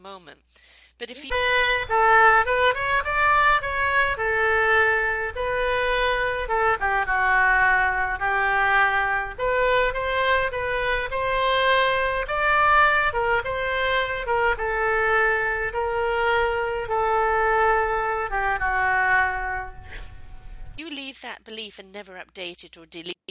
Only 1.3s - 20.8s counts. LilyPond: \new Staff \with { instrumentName = "oboe" } { \time 4/4 \tempo 4 = 104 b'4 a'4 b'8 cis''8 d''4 | cis''4 a'2 b'4~ | b'4 a'8 g'8 fis'2 | g'2 b'4 c''4 |
b'4 c''2 d''4~ | d''8 ais'8 c''4. ais'8 a'4~ | a'4 ais'2 a'4~ | a'4. g'8 fis'2 | }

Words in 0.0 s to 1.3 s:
moment. But if yeah.